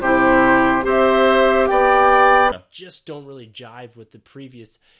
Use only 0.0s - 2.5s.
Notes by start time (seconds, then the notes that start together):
0.00 C3 E4 G4 C5
0.81 C4 G4 C5
0.88 E5
1.67 B3 D5 G5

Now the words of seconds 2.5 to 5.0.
that just don't really jive with the previous